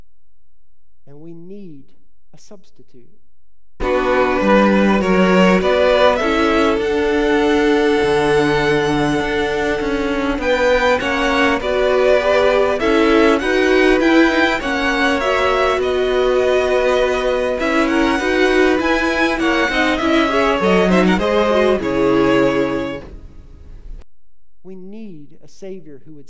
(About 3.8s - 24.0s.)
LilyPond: <<
  \new Staff \with { instrumentName = "violin" } { \time 4/4 \tempo 4 = 100 b'2 cis''4 d''4 | e''4 fis''2.~ | fis''2. g''4 | fis''4 d''2 e''4 |
fis''4 g''4 fis''4 e''4 | dis''2. e''8 fis''8~ | fis''4 gis''4 fis''4 e''4 | dis''8 e''16 fis''16 dis''4 cis''2 | }
  \new Staff \with { instrumentName = "violin" } { \time 4/4 fis'4 b'4 ais'4 b'4 | a'1~ | a'2. b'4 | cis''4 b'2 a'4 |
b'2 cis''2 | b'2.~ b'8 ais'8 | b'2 cis''8 dis''4 cis''8~ | cis''8 c''16 ais'16 c''4 gis'2 | }
  \new Staff \with { instrumentName = "viola" } { \time 4/4 d'2 fis'2 | e'4 d'2.~ | d'1 | cis'4 fis'4 g'4 e'4 |
fis'4 e'8 dis'16 e'16 cis'4 fis'4~ | fis'2. e'4 | fis'4 e'4. dis'8 e'8 gis'8 | a'8 dis'8 gis'8 fis'8 e'2 | }
  \new Staff \with { instrumentName = "cello" } { \time 4/4 b4 g4 fis4 b4 | cis'4 d'2 d4~ | d4 d'4 cis'4 b4 | ais4 b2 cis'4 |
dis'4 e'4 ais2 | b2. cis'4 | dis'4 e'4 ais8 c'8 cis'4 | fis4 gis4 cis2 | }
>>